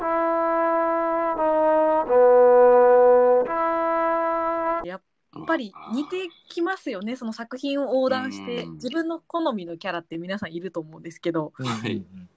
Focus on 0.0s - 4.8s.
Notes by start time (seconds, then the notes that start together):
0.00 E4
1.36 D#4
2.07 B3
3.46 E4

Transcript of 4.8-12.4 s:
やっやぱり似てきますよねその作品を横断してうん。自分の好みのキャラって皆さんいると思うんですけどはい